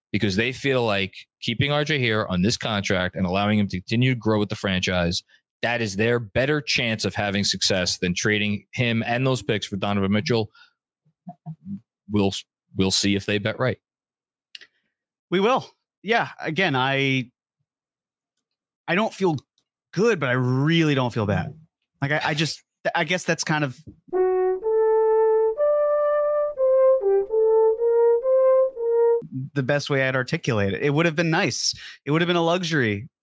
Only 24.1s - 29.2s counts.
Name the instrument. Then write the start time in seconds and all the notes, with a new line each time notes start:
horn
24.12 F#4
24.62 A4
25.56 D5
26.56 C5
27.01 G4
27.29 A4
27.77 A#4
28.22 C5
28.76 A#4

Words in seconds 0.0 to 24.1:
because they feel like keeping RJ here on this contract and allowing him to continue to grow with the franchise, that is their better chance of having success than trading him and those picks for Donovan Mitchell. We'll we'll see if they bet right. We will. Yeah. Again, I I don't feel good, but I really don't feel bad. Like I, I just I guess that's kind of